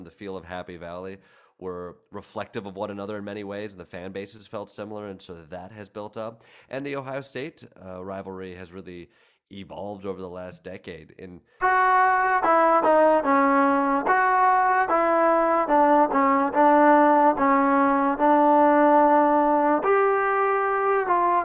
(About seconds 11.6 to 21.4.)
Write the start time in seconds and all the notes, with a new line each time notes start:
11.61 F#4
12.43 E4
12.83 D#4
13.23 C#4
14.07 F#4
14.89 E4
15.68 D4
16.11 C#4
16.53 D4
17.38 C#4
18.18 D4
19.83 G4
21.06 F4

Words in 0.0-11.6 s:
the feel of Happy Valley were reflective of one another in many ways, and the fan bases felt similar, and so that has built up. And the Ohio State uh, rivalry has really evolved over the last decade in